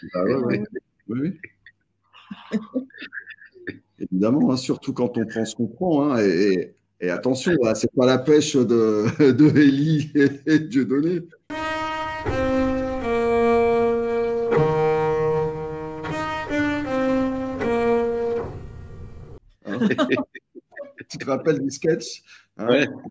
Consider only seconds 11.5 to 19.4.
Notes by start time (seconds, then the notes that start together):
11.50 D#4
12.29 C4
13.01 A#3
14.56 D#3
16.11 D#4
16.49 D4
16.84 C4
17.62 A#3